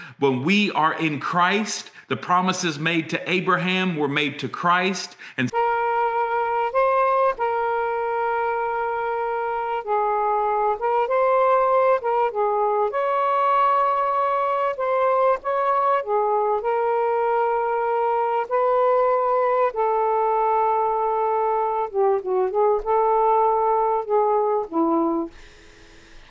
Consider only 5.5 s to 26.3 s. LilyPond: \new Staff \with { instrumentName = "saxophone" } { \time 4/4 \tempo 4 = 97 ais'2 c''4 ais'4~ | ais'2. gis'4~ | gis'8 ais'8 c''4. ais'8 gis'4 | cis''2. c''4 |
cis''4 gis'4 ais'2~ | ais'4 b'2 a'4~ | a'2~ a'8 g'8 fis'8 gis'8 | a'2 gis'4 e'4 | }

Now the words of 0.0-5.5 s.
When we are in Christ, the promises made to Abraham were made to Christ, and